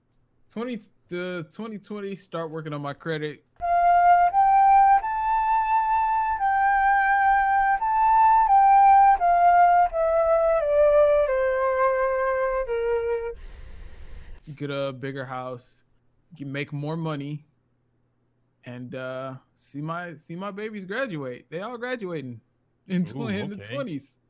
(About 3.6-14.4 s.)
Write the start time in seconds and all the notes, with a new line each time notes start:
3.60 F5
4.30 G5
5.01 A5
6.38 G5
7.79 A5
8.47 G5
9.18 F5
9.91 E5
10.60 D5
11.27 C5
12.66 A#4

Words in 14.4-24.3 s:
get a bigger house, get, make more money, and uh see my see my babies graduate. They all graduating in, tw- Ooh, in the 20s.